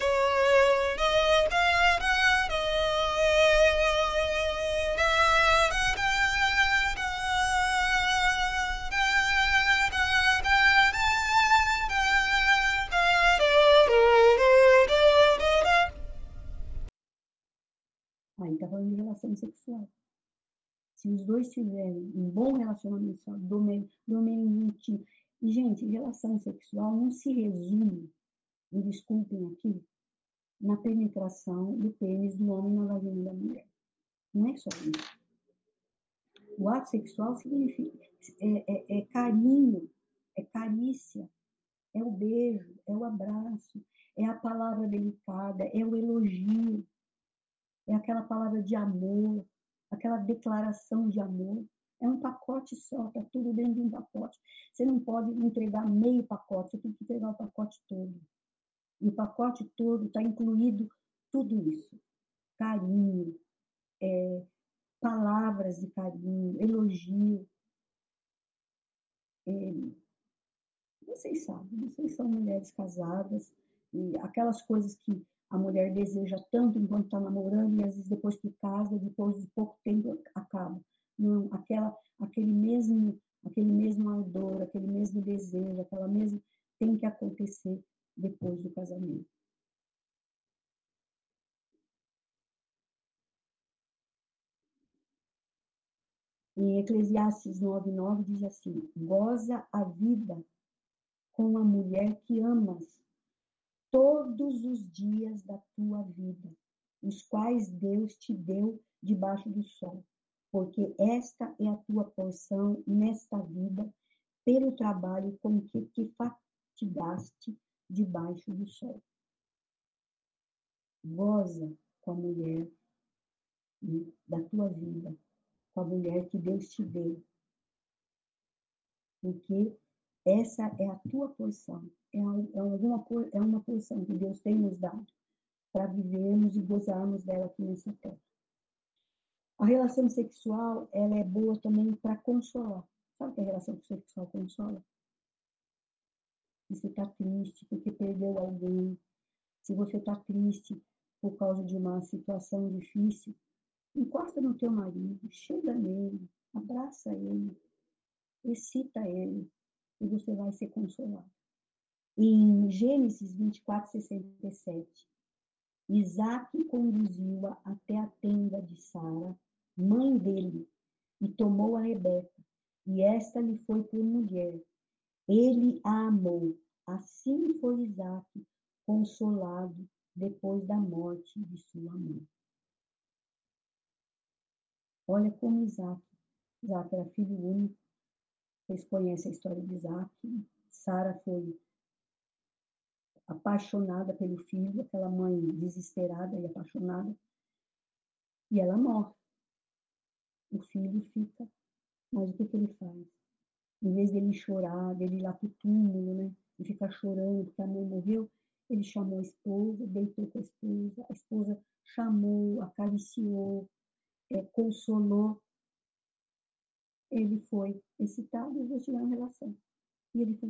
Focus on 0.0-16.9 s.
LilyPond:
\new Staff \with { instrumentName = "violin" } { \time 4/4 \tempo 4 = 121 cis''2 dis''4 f''4 | fis''4 dis''2.~ | dis''2 e''4. fis''8 | g''2 fis''2~ |
fis''2 g''2 | fis''4 g''4 a''2 | g''2 f''4 d''4 | ais'4 c''4 d''4 dis''8 f''8 | }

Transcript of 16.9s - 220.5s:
Aí está falando de relação sexual. Se os dois tiverem um bom relacionamento sexual, dormirem juntinho. E, gente, relação sexual não se resume me desculpem aqui, na penetração do pênis do homem na vagina da mulher. Não é só isso. O ato sexual significa é, é, é carinho, é carícia, é o beijo, é o abraço, é a palavra delicada, é o elogio, é aquela palavra de amor, aquela declaração de amor. É um pacote só, está tudo dentro de um pacote. Você não pode entregar meio pacote, você tem que entregar o pacote todo. E o pacote todo está incluído tudo isso: carinho, é, palavras de carinho, elogio. É, vocês sabem, vocês são mulheres casadas, e aquelas coisas que a mulher deseja tanto enquanto está namorando, e às vezes depois que casa, depois de pouco tempo acaba. Não, aquela, aquele mesmo, aquele mesmo ardor, aquele mesmo desejo, aquela mesma tem que acontecer depois do casamento. Em Eclesiastes 9,9 diz assim: goza a vida com a mulher que amas todos os dias da tua vida, os quais Deus te deu debaixo do sol, porque esta é a tua porção nesta vida, pelo trabalho com que te fatigaste debaixo do sol. Goza com a mulher da tua vida, com a mulher que Deus te deu. Porque essa é a tua porção, é, é, é uma porção que Deus tem nos dado para vivermos e gozarmos dela aqui nessa terra. A relação sexual, ela é boa também para consolar. Sabe que a relação sexual consola? Se você está triste porque perdeu alguém, se você está triste por causa de uma situação difícil, Encosta no teu marido, chega nele, abraça ele, excita ele, e você vai ser consolado. Em Gênesis 24, 67, Isaac conduziu-a até a tenda de Sara, mãe dele, e tomou a Rebeca, e esta lhe foi por mulher. Ele a amou, assim foi Isaac consolado depois da morte de sua mãe. Olha como Isaac, Isaac era filho único, vocês conhecem a história de Isaac, Sara foi apaixonada pelo filho, aquela mãe desesperada e apaixonada, e ela morre. O filho fica, mas o que, que ele faz? Em vez dele chorar, dele ir lá para o túmulo, né, e ficar chorando porque a mãe morreu, ele chamou a esposa, deitou com a esposa, a esposa chamou, acariciou, é, consolou, ele foi excitado e eles tiveram relação. E ele foi,